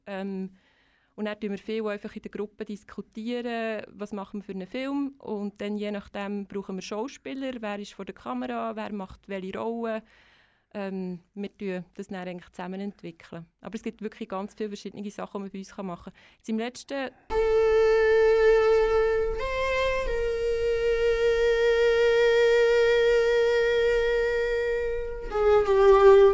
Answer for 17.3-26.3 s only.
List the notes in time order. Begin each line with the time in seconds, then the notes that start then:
17.30 A4
19.39 C5
20.07 A#4
25.30 G#4
25.65 G4